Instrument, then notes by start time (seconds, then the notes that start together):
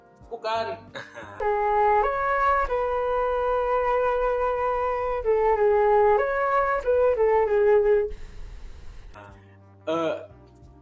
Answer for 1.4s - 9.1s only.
flute
1.40 G#4
2.03 C#5
2.68 B4
5.24 A4
5.55 G#4
6.17 C#5
6.83 B4
7.15 A4
7.46 G#4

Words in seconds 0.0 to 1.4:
Bukan.